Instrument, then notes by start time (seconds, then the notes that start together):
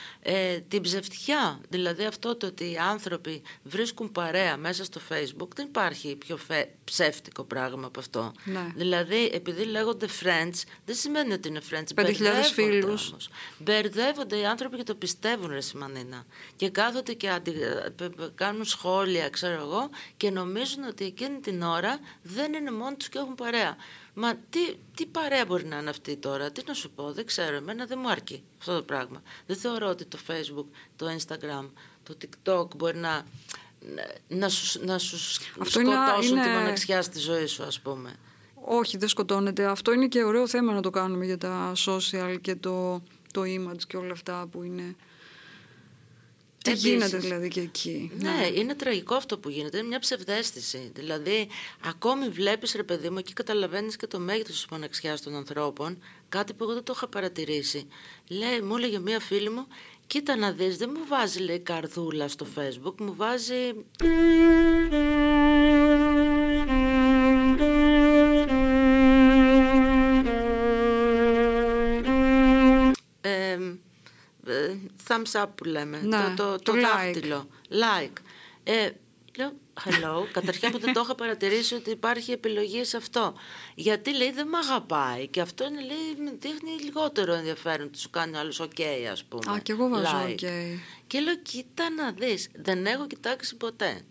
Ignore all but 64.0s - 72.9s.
viola
64.02 E4
64.90 D4
66.67 C4
67.58 D4
68.47 C4
70.24 A#3
72.04 C4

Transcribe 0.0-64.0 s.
Ε, την ψευτιά. Δηλαδή αυτό το ότι οι άνθρωποι βρίσκουν παρέα μέσα στο Facebook, δεν υπάρχει πιο φε... ψεύτικο πράγμα από αυτό. Ναι. Δηλαδή, επειδή λέγονται friends, δεν σημαίνει ότι είναι friends. 5.000 Μπερδεύονται φίλους. όμως. Μπερδεύονται οι άνθρωποι και το πιστεύουν, ρε Σιμανίνα. Και κάθονται και αντι... π- π- κάνουν σχόλια, ξέρω εγώ, και νομίζουν ότι εκείνη την ώρα δεν είναι μόνοι τους και έχουν παρέα. Μα τι, τι παρέα μπορεί να είναι αυτή τώρα, τι να σου πω, δεν ξέρω. Εμένα δεν μου αρκεί αυτό το πράγμα. Δεν θεωρώ ότι το Facebook, το Instagram, το TikTok μπορεί να, να σου, να σου Αυτό είναι- σκοτώσουν είναι- τη μοναξιά στη ζωή σου, ας πούμε. Όχι, δεν σκοτώνεται. Αυτό είναι και ωραίο θέμα να το κάνουμε για τα social και το, το image και όλα αυτά που είναι. Τι Επίσης. γίνεται δηλαδή και εκεί; Ναι, είναι τραγικό αυτό που γίνεται. Είναι μια ψευδέστηση. Δηλαδή, ακόμη βλέπεις, ρε παιδί μου, εκεί καταλαβαίνεις και το μέγεθος της μοναξιάς των ανθρώπων. Κάτι που εγώ δεν το είχα παρατηρήσει. Λέει, μου έλεγε μία φίλη μου, κοίτα να δεις, δεν μου βάζει λέει καρδούλα στο facebook, μου βάζει.